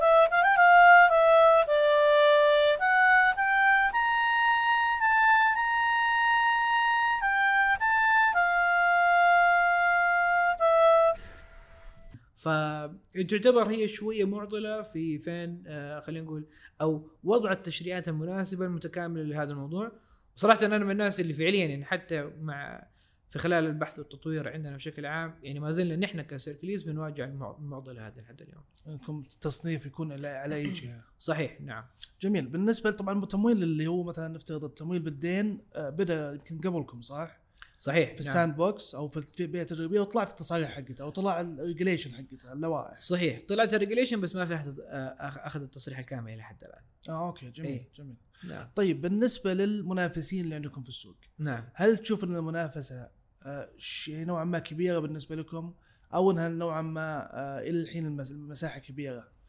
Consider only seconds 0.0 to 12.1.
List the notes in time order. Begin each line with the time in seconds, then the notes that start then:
0.00 E5
0.30 F5
0.42 G5
0.56 F5
1.09 E5
1.67 D5
2.79 F#5
3.35 G5
3.92 A#5
5.00 A5
5.55 A#5
7.20 G5
7.80 A5
8.33 F5
10.59 E5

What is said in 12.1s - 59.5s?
فتعتبر هي شوية معضلة في فين آه خلينا نقول أو وضع التشريعات المناسبة المتكاملة لهذا الموضوع. وصراحة أنا من الناس اللي فعليا يعني حتى مع في خلال البحث والتطوير عندنا بشكل عام يعني ما زلنا نحن كسيركليز بنواجه المع- المعضلة هذه لحد اليوم. انكم التصنيف يكون على على أي جهة؟ صحيح نعم. جميل. بالنسبة طبعا التمويل اللي هو مثلا نفترض التمويل بالدين آه، بدأ يمكن قبلكم صح؟ صحيح في نعم. ال sandbox أو في البيئه التجريبية وطلعت التصاريح حقتها أو طلع ال regulation حقتها اللوائح. صحيح. طلعت ال regulation بس ما في أحد آه، أخذ التصريح الكامل إلى حد الآن. آه okay جميل إيه. جميل. نعم طيب بالنسبة للمنافسين اللي عندكم في السوق نعم هل تشوف إن المنافسة آه، شيء نوعا ما كبيرة بالنسبة لكم أو انها نوعا ما آه، إلى الحين المس- المساحة كبيرة؟